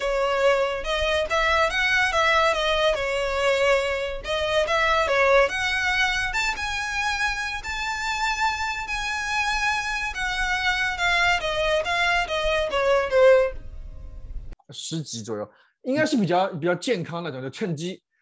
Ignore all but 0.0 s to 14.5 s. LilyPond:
\new Staff \with { instrumentName = "violin" } { \time 4/4 \tempo 4 = 142 cis''2 dis''4 e''4 | fis''4 e''4 dis''4 cis''4~ | cis''2 dis''4 e''4 | cis''4 fis''2 a''8 gis''8~ |
gis''2 a''2~ | a''4 gis''2. | fis''2 f''4 dis''4 | f''4 dis''4 cis''4 c''4 | }